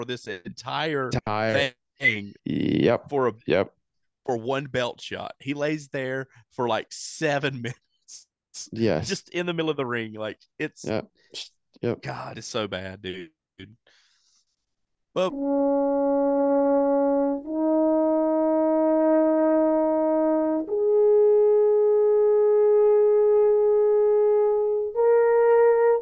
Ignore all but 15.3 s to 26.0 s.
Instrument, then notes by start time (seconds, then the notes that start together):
horn
15.30 C#4
17.44 D#4
20.67 G#4
24.94 A#4